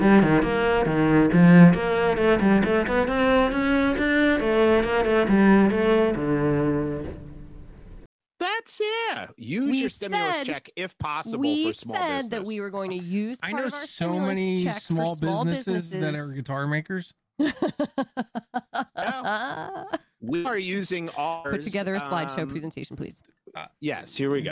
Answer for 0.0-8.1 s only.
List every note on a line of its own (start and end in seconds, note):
0.00 0.22 G3
0.22 0.42 D#3
0.42 0.85 A#3
0.85 1.29 D#3
1.33 1.73 F3
1.73 2.17 A#3
2.17 2.39 A3
2.40 2.62 G3
2.64 2.86 A3
2.87 3.07 B3
3.07 3.51 C4
3.51 3.95 C#4
3.97 4.40 D4
4.40 4.83 A3
4.83 5.04 A#3
5.04 5.26 A3
5.28 5.70 G3
5.70 6.14 A3
6.15 7.04 D3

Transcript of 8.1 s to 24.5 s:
That's yeah. Use We your stimulus said- check if possible we for small said business. that we were going to use. I know of our so many small, small businesses, that are guitar makers. We are using ours. Put together a slideshow um, presentation, please. Yes, here we go.